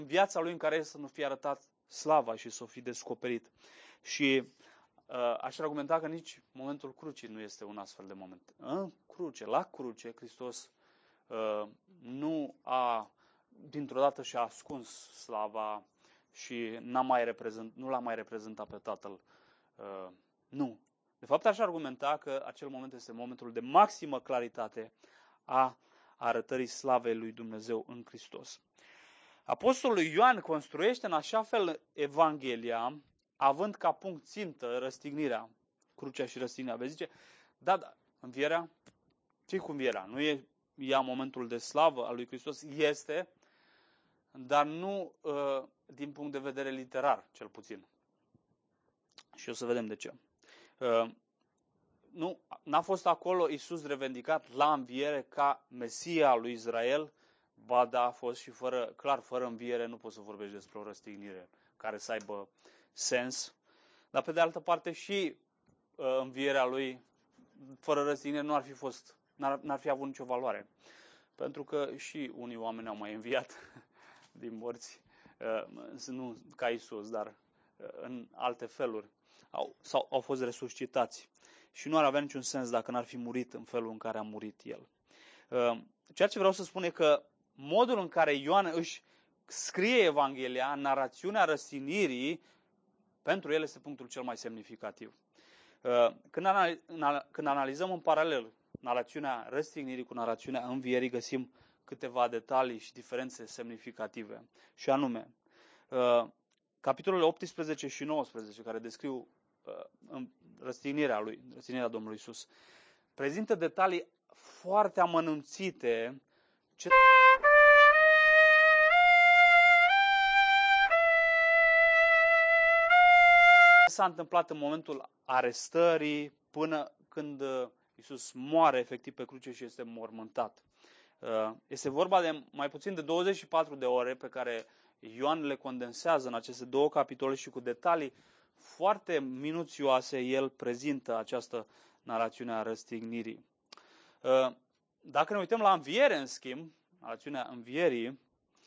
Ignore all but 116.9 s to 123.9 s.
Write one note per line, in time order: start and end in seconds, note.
116.90 117.37 C5
117.43 117.92 D5
117.92 118.90 D#5
118.90 119.88 F5
119.88 120.88 G5
120.90 122.89 E5
122.89 123.87 F5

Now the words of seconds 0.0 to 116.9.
viața lui în care să nu fie arătat slava și să o fi descoperit. Și uh, aș argumenta că nici momentul crucii nu este un astfel de moment. În cruce, la cruce, Hristos uh, nu a, dintr-o dată și-a ascuns slava și n-a mai reprezent, nu l-a mai reprezentat pe Tatăl. Uh, nu. De fapt, aș argumenta că acel moment este momentul de maximă claritate a arătării slavei lui Dumnezeu în Hristos. Apostolul Ioan construiește în așa fel Evanghelia, având ca punct țintă răstignirea, crucea și răstignirea. Vezi, zice, da, da, învierea, ce cu învierea? Nu e ea momentul de slavă al lui Hristos? Este, dar nu uh, din punct de vedere literar, cel puțin. Și o să vedem de ce. Uh, nu, n-a fost acolo Isus revendicat la înviere ca Mesia lui Israel, ba da, a fost și fără, clar, fără înviere nu poți să vorbești despre o răstignire care să aibă sens. Dar pe de altă parte și uh, învierea lui fără răstignire nu ar fi fost, n-ar, n-ar fi avut nicio valoare. Pentru că și unii oameni au mai înviat din morți, uh, nu ca Isus, dar uh, în alte feluri au, sau au fost resuscitați. Și nu ar avea niciun sens dacă n-ar fi murit în felul în care a murit el. Uh, ceea ce vreau să spun e că modul în care Ioan își scrie Evanghelia, narațiunea răsinirii, pentru el este punctul cel mai semnificativ. Uh, când, când analizăm în paralel narațiunea răstignirii cu narațiunea învierii, găsim câteva detalii și diferențe semnificative. Și anume, uh, capitolele 18 și 19, care descriu uh, răstignirea lui, răstignirea Domnului Isus, prezintă detalii foarte amănunțite ce